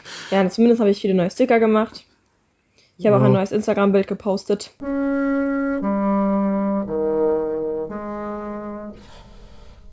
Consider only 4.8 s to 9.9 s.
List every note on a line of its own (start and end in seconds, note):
4.80 5.81 C#4
5.81 6.84 G3
6.86 7.88 D#3
7.88 8.91 G#3